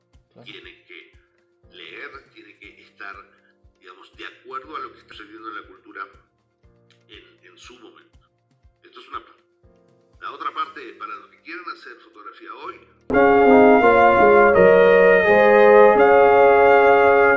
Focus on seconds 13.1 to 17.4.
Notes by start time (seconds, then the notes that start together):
13.10 C#4 G#4 F5
13.44 C4 D#4
13.80 A#3 F4 C#5
14.19 G#3
14.54 F#3 A#4 D#5
15.24 G#3 G#4 C5
15.94 C#4 C#5 F5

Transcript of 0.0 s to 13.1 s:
Tiene que leer, tiene que estar, digamos, de acuerdo a lo que está sucediendo en la cultura en, su momento. Esto es una parte. La otra parte, para los que quieren hacer fotografía hoy,